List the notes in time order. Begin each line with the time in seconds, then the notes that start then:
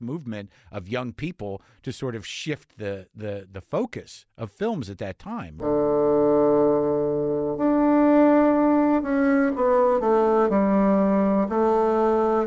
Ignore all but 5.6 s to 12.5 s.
5.60 D3
7.57 D4
9.02 C#4
9.55 B3
10.00 A3
10.49 G3
11.49 A3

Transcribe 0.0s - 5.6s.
movement of young people to sort of shift the the the focus of films at that time,